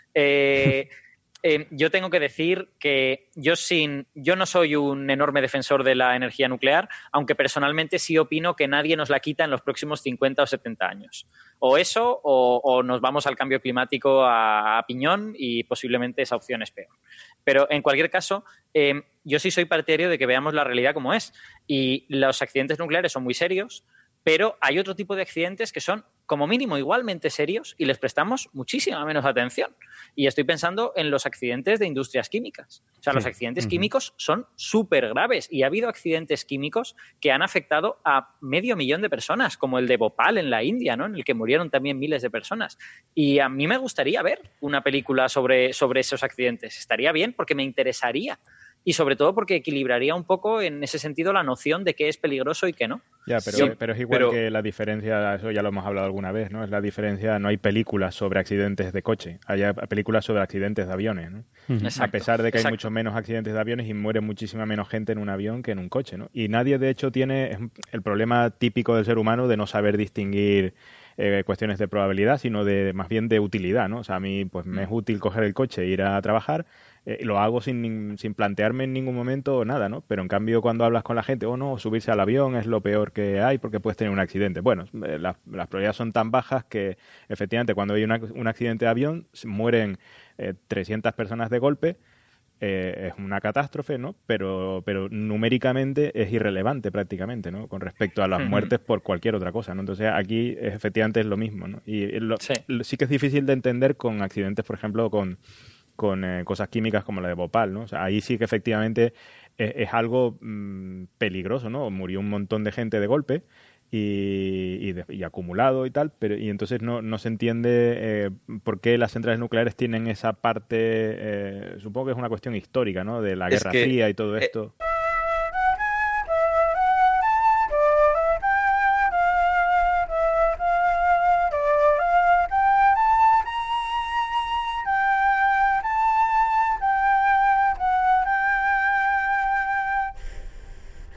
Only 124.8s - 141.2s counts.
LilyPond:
\new Staff \with { instrumentName = "flute" } { \time 4/4 \tempo 4 = 125 e''4. fis''8 gis''4 e''4 | fis''4 a''4 d''4 e''8 g''8~ | g''4 f''2 e''4 | f''2 d''4 f''4 |
g''4 a''4 ais''2~ | ais''4 g''2 a''4~ | a''4 g''2 fis''4 | g''1 | }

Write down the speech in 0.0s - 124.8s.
Eh, eh, yo tengo que decir que yo sin, yo no soy un enorme defensor de la energía nuclear, aunque personalmente sí opino que nadie nos la quita en los próximos 50 o 70 años. O eso, o, o nos vamos al cambio climático a, a piñón y posiblemente esa opción es peor. Pero en cualquier caso, eh, yo sí soy partidario de que veamos la realidad como es. Y los accidentes nucleares son muy serios, pero hay otro tipo de accidentes que son como mínimo igualmente serios y les prestamos muchísima menos atención. Y estoy pensando en los accidentes de industrias químicas. O sea, Sí. los accidentes químicos son súper graves y ha habido accidentes químicos que han afectado a medio millón de personas, como el de Bhopal en la India, ¿no? en el que murieron también miles de personas. Y a mí me gustaría ver una película sobre, sobre esos accidentes. Estaría bien porque me interesaría. Y sobre todo porque equilibraría un poco en ese sentido la noción de qué es peligroso y qué no. Ya, pero, Sí, pero es igual pero- que la diferencia, eso ya lo hemos hablado alguna vez, ¿no? Es la diferencia, no hay películas sobre accidentes de coche, hay películas sobre accidentes de aviones, ¿no? A pesar de que hay exacto. mucho menos accidentes de aviones y muere muchísima menos gente en un avión que en un coche, ¿no? Y nadie, de hecho, tiene el problema típico del ser humano de no saber distinguir eh, cuestiones de probabilidad, sino de más bien de utilidad, ¿no? O sea, a mí pues me es útil coger el coche e ir a trabajar, eh, lo hago sin, sin plantearme en ningún momento nada, ¿no? Pero en cambio cuando hablas con la gente, oh no, subirse al avión es lo peor que hay porque puedes tener un accidente. Bueno, eh, las, las probabilidades son tan bajas que efectivamente cuando hay una- un accidente de avión mueren eh, 300 personas de golpe, eh, es una catástrofe, ¿no? Pero, pero numéricamente es irrelevante prácticamente, ¿no? Con respecto a las muertes por cualquier otra cosa, ¿no? Entonces aquí efectivamente es lo mismo, ¿no? Y lo- lo- sí. que es difícil de entender con accidentes, por ejemplo, con, con eh, cosas químicas como la de Bhopal, ¿no? O sea, ahí sí que efectivamente es, es algo mm, peligroso, ¿no? Murió un montón de gente de golpe y, y, de- y acumulado y tal, pero y entonces no, no se entiende eh, por qué las centrales nucleares tienen esa parte, eh, supongo que es una cuestión histórica, ¿no? De la Es Guerra Fría y todo eh, esto.